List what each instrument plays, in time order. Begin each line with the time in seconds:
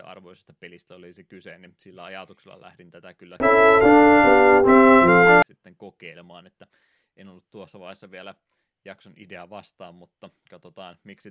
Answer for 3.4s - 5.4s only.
3.40 tuba C#4, trombone E4, horn A4, trumpet E5
3.80 tuba D4, trombone D4, trumpet F5
4.21 tuba B3, horn G4
4.63 trombone C4, tuba C4, trumpet E5
5.02 tuba F3, horn A4, trumpet F5
5.27 trombone D4